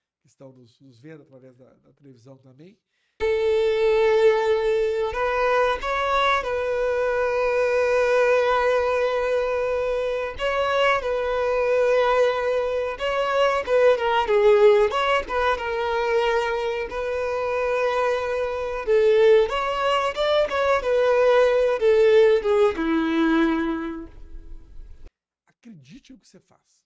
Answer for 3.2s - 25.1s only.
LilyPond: \new Staff \with { instrumentName = "violin" } { \time 4/4 \tempo 4 = 92 a'2. b'4 | cis''4 b'2.~ | b'2. cis''4 | b'2. cis''4 |
b'8 ais'8 gis'4 cis''8 b'8 ais'4~ | ais'4 b'2. | a'4 cis''4 d''8 cis''8 b'4~ | b'8 a'4 gis'8 e'2 | }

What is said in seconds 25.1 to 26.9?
Acredite no que você faz.